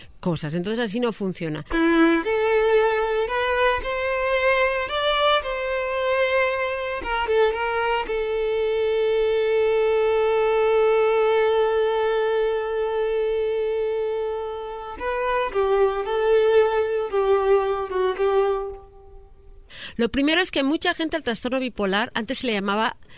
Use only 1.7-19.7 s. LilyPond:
\new Staff \with { instrumentName = "violin" } { \time 4/4 \tempo 4 = 113 e'4 a'2 b'4 | c''2 d''4 c''4~ | c''2 ais'8 a'8 ais'4 | a'1~ |
a'1~ | a'1~ | a'4 b'4 g'4 a'4~ | a'4 g'4. fis'8 g'4 | }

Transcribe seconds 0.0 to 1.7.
cosas. Entonces así no funciona.